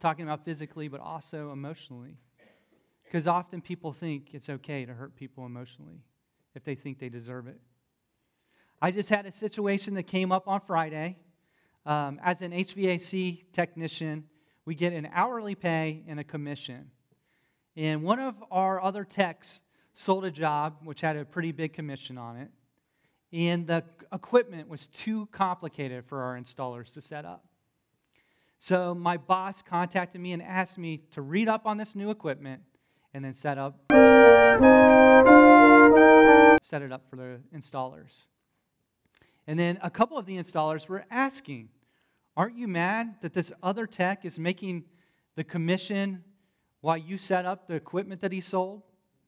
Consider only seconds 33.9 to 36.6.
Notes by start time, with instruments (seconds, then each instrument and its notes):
33.90 tuba C4, trombone A#4, horn D5, trumpet G5
34.23 tuba A#3
34.58 tuba C4, trombone D#4, horn C5, trumpet G#5
34.89 trumpet G5
35.24 tuba D4, trombone F4, trumpet F5
35.59 horn A#4
35.91 trombone D#4, tuba D#4, trumpet G5
36.26 trombone D4